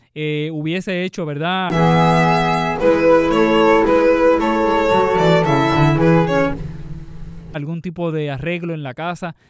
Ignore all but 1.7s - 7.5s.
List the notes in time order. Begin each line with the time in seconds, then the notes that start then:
1.70 E3 B3 G#4 E5
2.79 G#3 E4 B4
3.29 A3 A4 C#5
3.84 G#3 B4
4.38 A3 A4 C#5
4.63 G#3
4.90 F#3 F#4
5.17 E3 D5
5.44 C#3 E4 E5
5.74 D3
5.95 E3 G#4 B4
6.27 C#4 C#5